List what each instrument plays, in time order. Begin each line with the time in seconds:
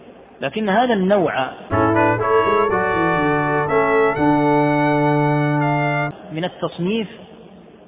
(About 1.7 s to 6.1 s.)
1.70 tuba A2, trombone C#4, horn E4, trumpet A4
1.93 trombone D4, trumpet B4
2.16 tuba A3, trombone E4, horn A4, trumpet C#5
2.45 tuba G#3
2.69 tuba F#3, trombone F#4, trumpet D5
2.93 tuba E3
3.15 tuba D3
3.67 tuba A3, trombone C#4, trumpet E5
4.15 tuba D3, trombone D4, trumpet F#5
5.60 trumpet F5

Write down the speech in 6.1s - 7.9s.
من التصنيف